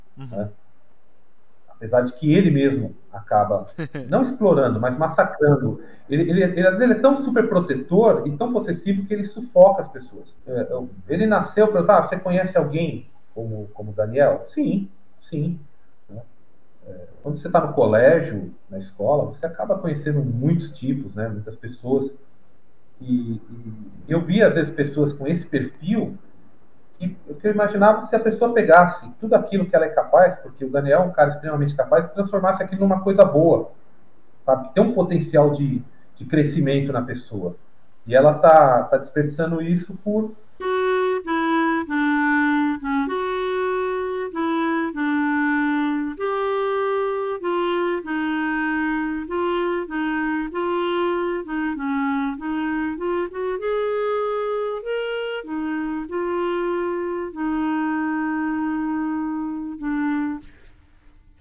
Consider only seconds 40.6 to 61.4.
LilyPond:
\new Staff \with { instrumentName = "clarinet" } { \time 4/4 \tempo 4 = 97 fis'4 e'4 d'4. cis'8 | fis'2 e'4 d'4~ | d'4 g'2 f'4 | dis'2 f'4 dis'4 |
f'4. dis'8 cis'4 dis'4 | f'8 fis'8 gis'2 ais'4 | dis'4 f'2 dis'4~ | dis'2. d'4 | }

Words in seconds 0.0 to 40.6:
Uhum. Né? Apesar de que ele mesmo acaba, não explorando, mas massacrando. Ele, ele, ele, às vezes ele é tão super protetor e tão possessivo que ele sufoca as pessoas. É, ele nasceu para. Ah, você conhece alguém como, como Daniel? Sim, sim. Né? É, quando você está no colégio, na escola, você acaba conhecendo muitos tipos, né? muitas pessoas. E, e eu vi, às vezes, pessoas com esse perfil que, o que eu imaginava se a pessoa pegasse tudo aquilo que ela é capaz, porque o Daniel é um cara extremamente capaz, e transformasse aquilo numa coisa boa, sabe? Tem um potencial de, de crescimento na pessoa. E ela tá, tá desperdiçando isso por,